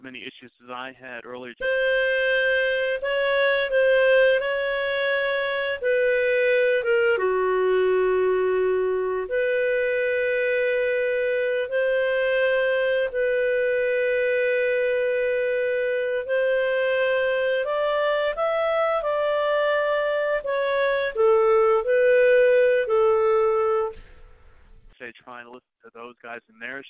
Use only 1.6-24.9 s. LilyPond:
\new Staff \with { instrumentName = "clarinet" } { \time 4/4 \tempo 4 = 86 c''2 cis''4 c''4 | cis''2 b'4. ais'8 | fis'2. b'4~ | b'2~ b'8 c''4.~ |
c''8 b'2.~ b'8~ | b'4 c''2 d''4 | e''4 d''2 cis''4 | a'4 b'4. a'4. | }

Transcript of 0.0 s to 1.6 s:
many issues as I had earlier